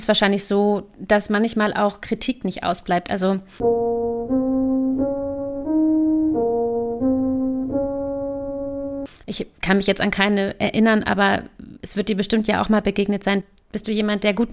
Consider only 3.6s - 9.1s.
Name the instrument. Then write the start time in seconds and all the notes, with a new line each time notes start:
tuba
3.60 A#3
4.28 C4
4.98 C#4
5.65 D#4
6.34 A#3
7.00 C4
7.71 C#4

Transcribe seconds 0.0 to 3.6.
es wahrscheinlich so, dass manchmal auch Kritik nicht ausbleibt. Also